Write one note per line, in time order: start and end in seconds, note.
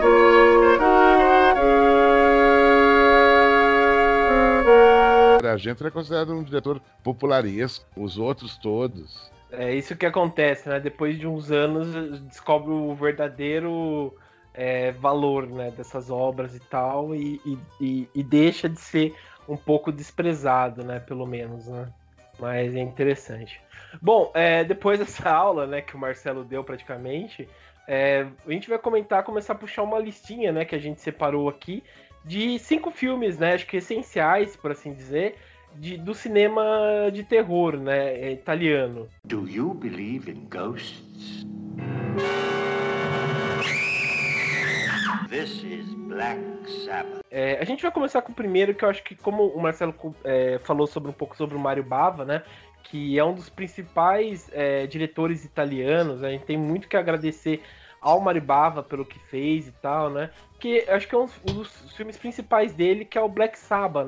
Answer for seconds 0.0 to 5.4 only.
0.00 0.78 A#3
0.00 0.78 F4
0.00 0.58 C#5
0.00 0.79 C#5
0.61 0.78 C5
0.78 1.55 D#4
0.78 1.57 F#4
0.78 1.17 A#4
0.78 1.55 F#5
1.18 1.54 C5
1.54 4.25 C#4
1.54 4.63 G#4
1.54 5.38 C#5
1.54 4.62 F5
4.27 4.64 C4
4.63 5.40 A#3
4.63 5.40 A#4
4.63 5.40 F#5